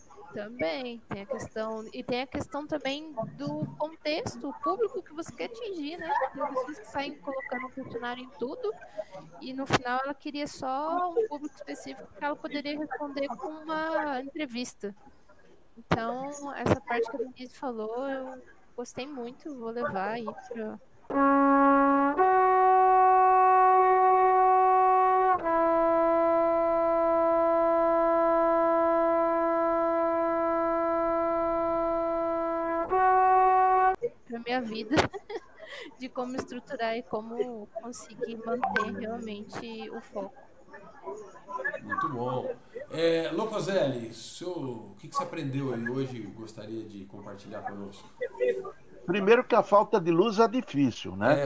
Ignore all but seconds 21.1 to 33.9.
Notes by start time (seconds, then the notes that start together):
21.10 C#4
22.17 F#4
25.39 E4
32.90 F#4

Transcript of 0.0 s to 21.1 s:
Também tem a questão e tem a questão também do contexto, o público que você quer atingir, né? Tem pessoas que saem colocando questionário em tudo e no final ela queria só um público específico que ela poderia responder com uma entrevista. Então essa parte que a Denise falou eu gostei muito, vou levar aí para